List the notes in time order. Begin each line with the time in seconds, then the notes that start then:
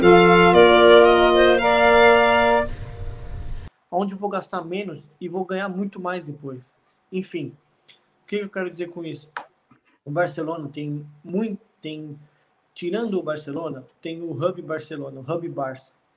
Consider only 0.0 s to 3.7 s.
0.00 F3 F4 A4 F5
0.52 A#3 A#4 D5
1.04 D#5
1.34 C5
1.58 A#4 D5 F5